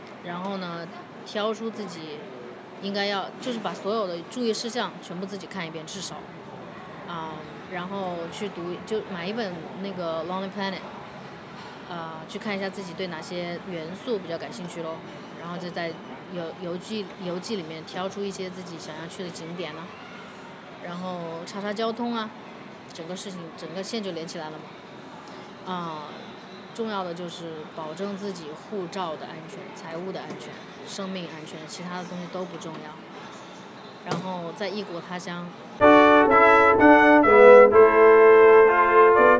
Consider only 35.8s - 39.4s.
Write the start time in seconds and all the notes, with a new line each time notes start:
35.80 D4 F#4 A4 D5
36.26 C#4 E5
36.32 E4
36.78 D4 F#5
37.22 G#3 B3 B4 E5
37.71 A3 E4 A4 C5
38.68 F4
39.15 B3 D5